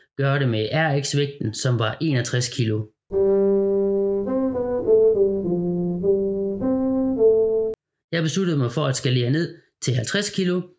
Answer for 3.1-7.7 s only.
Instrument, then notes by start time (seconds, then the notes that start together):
tuba
3.11 G3
4.25 C4
4.53 B3
4.86 A3
5.14 G3
5.43 F3
6.02 G3
6.60 C4
7.16 A3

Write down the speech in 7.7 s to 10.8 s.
Jeg besluttede mig for at skalere ned til 50 kg